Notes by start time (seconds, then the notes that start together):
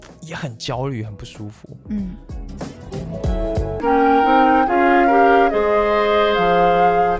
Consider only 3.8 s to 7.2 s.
3.80 A#3 C#4 A#4 G5
4.22 C4 D#4
4.66 C#4 F4 G#4 F5
5.07 G4 A#4
5.49 G#3 G#4 C5 D#5
6.34 F3 F5